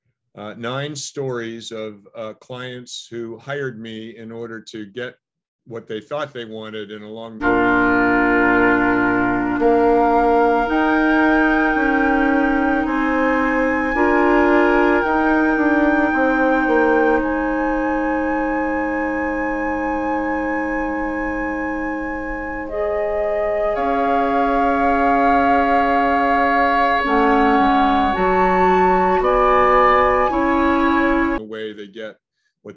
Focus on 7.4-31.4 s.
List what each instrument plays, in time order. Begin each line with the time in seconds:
7.40 bassoon A#2, clarinet D4, oboe F4, flute A#4
9.58 bassoon A#3, oboe A#4, flute F5
10.66 clarinet D#4, bassoon D#4, flute G5
11.75 bassoon C#4
12.84 bassoon C4, oboe C5, flute G#5
13.93 bassoon D4, clarinet F4, oboe A#4
15.01 bassoon D#4, clarinet D#4, flute G5
15.56 bassoon D4
16.12 bassoon C4, oboe C5
16.67 bassoon A#3
17.20 bassoon G#3, flute G#5
22.68 clarinet G#4, flute D#5
23.74 bassoon C#4, oboe C#5, flute F5
27.03 bassoon A3, clarinet C#4, flute F#5
27.59 bassoon G#3
28.12 bassoon F#3, clarinet F#4, flute A5
29.20 bassoon B3, oboe D5, flute G#5
30.29 bassoon C#4, clarinet E4, oboe C#5